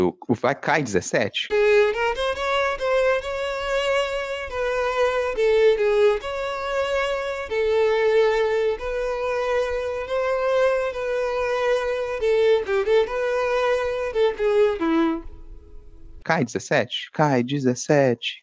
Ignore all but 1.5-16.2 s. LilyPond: \new Staff \with { instrumentName = "violin" } { \time 4/4 \tempo 4 = 140 gis'4 ais'8 c''8 cis''4 c''4 | cis''2. b'4~ | b'4 a'4 gis'4 cis''4~ | cis''2 a'2~ |
a'4 b'2. | c''2 b'2~ | b'4 a'4 g'8 a'8 b'4~ | b'4. a'8 gis'4 e'4 | }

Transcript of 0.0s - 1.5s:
O, o- vai, cai 17?